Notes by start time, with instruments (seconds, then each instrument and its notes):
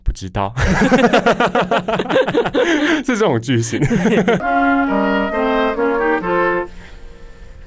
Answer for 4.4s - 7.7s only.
4.40 clarinet C#4, bassoon C#4, oboe F4, flute F5
4.87 bassoon G3, oboe A#4, flute D#5
5.30 bassoon A3, clarinet C4, oboe C5
5.73 bassoon A#3, clarinet C#4, oboe F4, flute C#5
5.98 clarinet D#4, oboe G4
6.20 bassoon F3, clarinet F4, oboe A4, flute C5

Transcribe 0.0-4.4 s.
不知道，是这种句型。